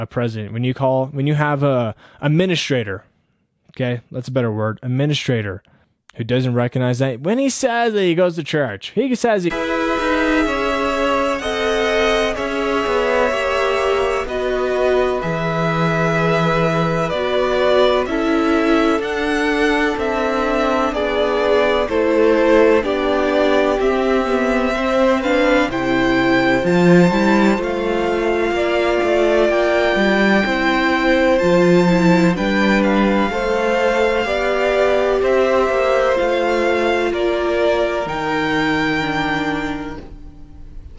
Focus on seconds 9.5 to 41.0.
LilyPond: <<
  \new Staff \with { instrumentName = "violin" } { \time 4/4 \tempo 4 = 63 e''2 fis''4 e''4~ | e''4 dis''4 e''2 | d''4 e''4 fis''4 e''4 | d''4 c''4 d''4 e''4~ |
e''8 f''8 g''4 a''4 f''4~ | f''4 g''2 a''4 | g''8 f''2~ f''8 e''4 | f''4 d''4 g''2 | }
  \new Staff \with { instrumentName = "violin" } { \time 4/4 b'4 cis''4 dis''4 cis''4~ | cis''4 b'2.~ | b'4 a'2. | gis'4 a'4 g'2 |
c''8 b'8 c''2. | d''2 c''2 | b'4 c''4 d''4 c''4~ | c''4 ais'2. | }
  \new Staff \with { instrumentName = "viola" } { \time 4/4 gis'2 a'4 gis'4 | g'4 fis'4 gis'2 | fis'4 e'4 d'2~ | d'4 e'4 d'4 c'8 b8 |
c'8 d'8 e'4 f'8 e'8 f'4~ | f'2 e'4 f'8 e'8 | d'4 a'4 g'2 | f'2 dis'4 d'4 | }
  \new Staff \with { instrumentName = "cello" } { \time 4/4 e'8 dis'8 cis'4 c'4 cis'8 b8 | ais4 b4 e2 | b4 cis'4 d'4 c'4 | b4 a4 b4 c'4~ |
c'4 c4 f8 g8 a4 | ais8 a8 ais8 g8 c'4 f4 | g4 a4 b4 c'8 ais8 | a4 ais4 dis2 | }
>>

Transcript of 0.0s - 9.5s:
a president. When you call, when you have a administrator, okay, that's a better word, administrator, who doesn't recognize that when he says that he goes to church, he says he